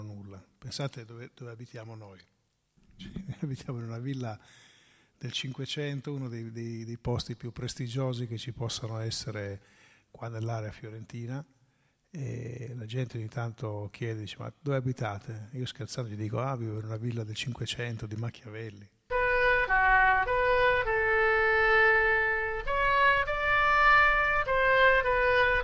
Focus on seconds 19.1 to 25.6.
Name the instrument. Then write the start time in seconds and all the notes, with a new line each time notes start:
oboe
19.10 B4
19.67 F#4
20.26 B4
20.85 A4
22.66 C#5
23.26 D5
24.46 C5
25.04 B4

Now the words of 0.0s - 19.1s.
ho nulla. Pensate dove, dove abitiamo noi. Cioè, abitiamo in una villa del Cinquecento, uno dei, dei, dei, posti più prestigiosi che ci possano essere qua nell'area fiorentina. E la gente ogni tanto chiede, dice, ma dove abitate? Io scherzando gli dico, ah, vivo in una villa del Cinquecento di Machiavelli.